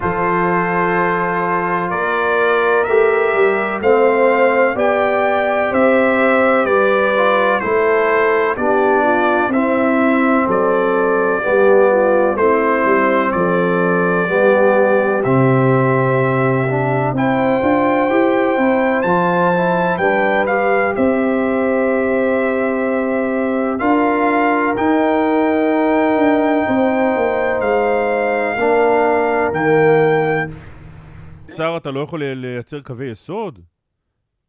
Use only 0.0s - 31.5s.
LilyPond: <<
  \new Staff \with { instrumentName = "trumpet" } { \time 4/4 \tempo 4 = 63 c''2 d''4 e''4 | f''4 g''4 e''4 d''4 | c''4 d''4 e''4 d''4~ | d''4 c''4 d''2 |
e''2 g''2 | a''4 g''8 f''8 e''2~ | e''4 f''4 g''2~ | g''4 f''2 g''4 | }
  \new Staff \with { instrumentName = "horn" } { \time 4/4 a'2 ais'2 | c''4 d''4 c''4 b'4 | a'4 g'8 f'8 e'4 a'4 | g'8 f'8 e'4 a'4 g'4~ |
g'2 c''2~ | c''4 b'4 c''2~ | c''4 ais'2. | c''2 ais'2 | }
  \new Staff \with { instrumentName = "trombone" } { \time 4/4 f'2. g'4 | c'4 g'2~ g'8 f'8 | e'4 d'4 c'2 | b4 c'2 b4 |
c'4. d'8 e'8 f'8 g'8 e'8 | f'8 e'8 d'8 g'2~ g'8~ | g'4 f'4 dis'2~ | dis'2 d'4 ais4 | }
  \new Staff \with { instrumentName = "tuba" } { \time 4/4 f2 ais4 a8 g8 | a4 b4 c'4 g4 | a4 b4 c'4 fis4 | g4 a8 g8 f4 g4 |
c2 c'8 d'8 e'8 c'8 | f4 g4 c'2~ | c'4 d'4 dis'4. d'8 | c'8 ais8 gis4 ais4 dis4 | }
>>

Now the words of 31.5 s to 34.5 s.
סער אתה לא יכול לייצר קווי יסוד?